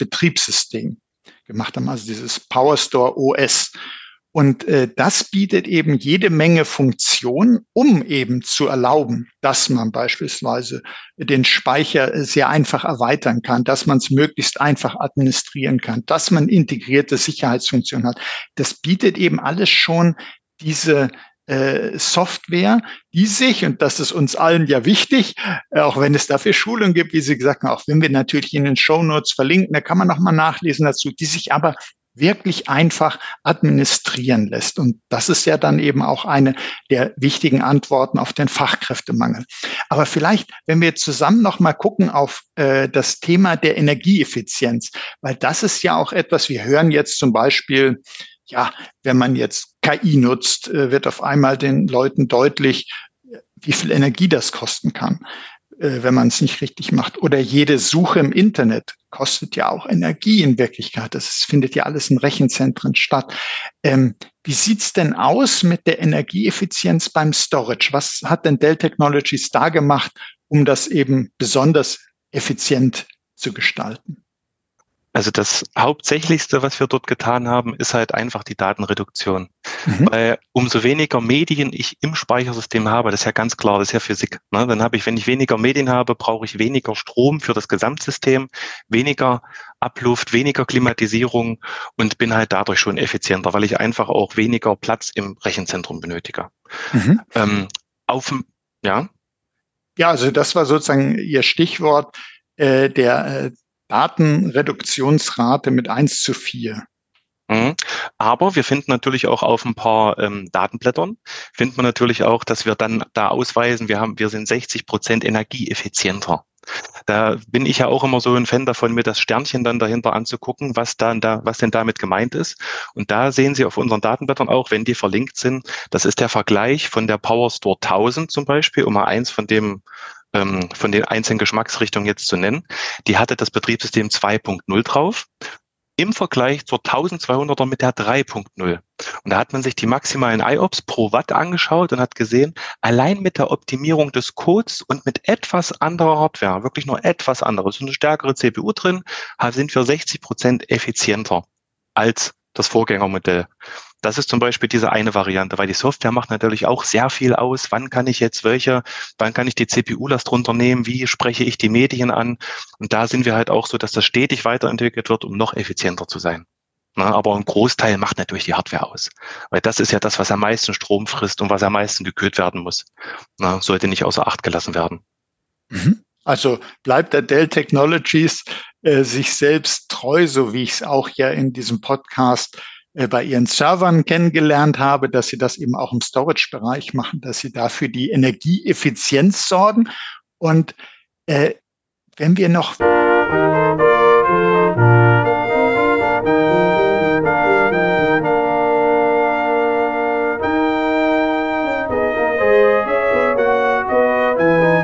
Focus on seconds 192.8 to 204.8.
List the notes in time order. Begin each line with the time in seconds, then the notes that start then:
192.80 A#3 D4 F4 A#4
193.29 D#3 D#4 G4
193.52 A4 C5
193.77 A#3 F4 A#4 D5
194.23 F3 A4 C5
194.53 D#4
194.75 A#2 D4 F4 A#4
195.23 A#3 A#4 F5
195.48 C4 D#4
195.75 D4 F4
195.99 A#3 D4
196.23 D#3 D#4 G5
196.49 F3
196.76 G3
196.97 D#3
197.23 A#3 D4 F5
197.44 G3
197.70 F3 D#4 G5
197.98 D#3
198.18 A#3 D4
198.24 F5
200.39 D#4 G5
201.64 C#4
201.89 B3 G#4 D#5
202.13 A#3 A#4
202.37 G#3 G#4 C5
202.84 C#4 C#5 E5
203.12 B3
203.35 A#3 F#4 F#5
203.88 B3 B4 D#5
204.35 E3 E4 G#5
204.61 D#4